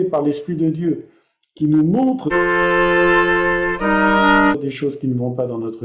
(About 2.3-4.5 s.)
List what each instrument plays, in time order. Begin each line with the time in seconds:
2.30 bassoon F3, clarinet F4, oboe A4, flute C5
3.79 bassoon G3, clarinet D#4, oboe A#4, flute D#5
4.18 clarinet D4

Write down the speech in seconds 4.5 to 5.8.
des choses qui ne vont pas dans notre